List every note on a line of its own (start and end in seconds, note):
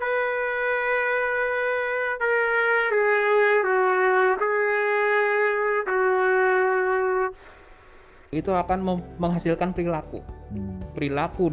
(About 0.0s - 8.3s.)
0.00 2.20 B4
2.20 2.91 A#4
2.91 3.63 G#4
3.63 4.36 F#4
4.39 5.86 G#4
5.86 7.33 F#4